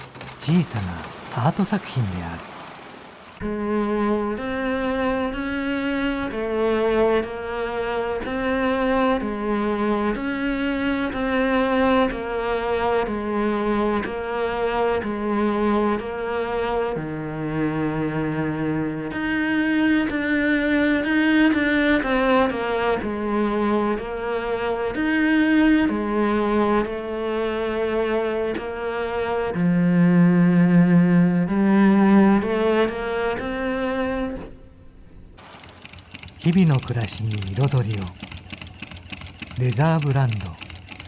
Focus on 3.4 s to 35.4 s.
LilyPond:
\new Staff \with { instrumentName = "cello" } { \time 4/4 \tempo 4 = 62 gis4 c'4 cis'4 a4 | ais4 c'4 gis4 cis'4 | c'4 ais4 gis4 ais4 | gis4 ais4 dis2~ |
dis16 dis'4 d'4 dis'8 d'8 c'8 ais16~ | ais16 gis4 ais4 dis'4 gis8.~ | gis16 a4.~ a16 ais4 f4~ | f4 g4 a8 ais8 c'4 | }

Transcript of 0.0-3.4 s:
小さなアート作品である